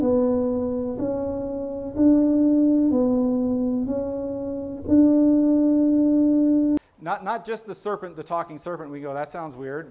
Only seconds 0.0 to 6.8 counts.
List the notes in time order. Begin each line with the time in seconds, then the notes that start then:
0.00 B3
0.98 C#4
1.96 D4
2.91 B3
3.86 C#4
4.88 D4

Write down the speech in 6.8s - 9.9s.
Not, not just the serpent, the talking serpent. We go, that sounds weird.